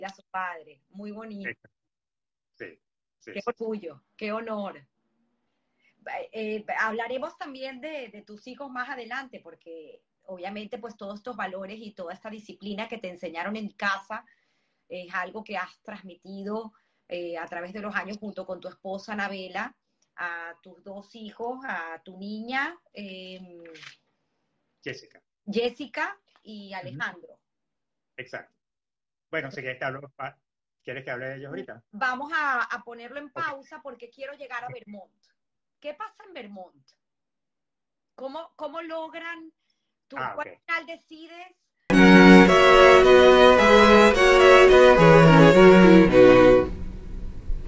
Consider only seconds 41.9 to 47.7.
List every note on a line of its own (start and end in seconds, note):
41.90 42.46 F#3
41.90 42.46 C#4
41.90 42.48 F#5
41.97 42.46 A#4
42.46 43.02 A#3
42.46 43.57 F#4
42.46 43.02 C#5
42.46 43.03 E5
43.02 43.58 B3
43.02 44.15 B4
43.02 43.58 D#5
43.57 44.12 G#3
43.57 44.13 G#4
43.57 44.13 E5
44.12 44.67 A#3
44.12 44.96 F#4
44.12 44.70 C#5
44.12 44.39 F#5
44.39 44.67 E5
44.68 44.98 B3
44.68 45.26 B4
44.68 44.96 D#5
44.96 45.53 E3
44.96 45.24 G#4
44.96 46.10 C#5
45.26 45.51 C#4
45.26 45.39 A#4
45.39 45.53 G#4
45.51 46.04 F#3
45.51 45.79 F#4
45.51 46.09 A#4
45.82 46.08 E4
46.04 46.60 B2
46.04 46.64 D#4
46.04 46.65 B4
46.12 46.68 F#4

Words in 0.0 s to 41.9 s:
a su padre. Muy bonito. Sí, sí. Qué orgullo, qué honor. Eh, hablaremos también de, de, tus hijos más adelante, porque obviamente pues todos estos valores y toda esta disciplina que te enseñaron en casa es algo que has transmitido eh, a través de los años junto con tu esposa Anabela, a tus dos hijos, a tu niña. Em, Jessica. Jessica y Alejandro. Exacto. Bueno, si quieres que hable, ¿quieres que hable de ellos ahorita? Vamos a, ponerlo en pausa porque quiero llegar a Vermont. ¿Qué pasa en Vermont? ¿Cómo, cómo logran, tú ah, final decides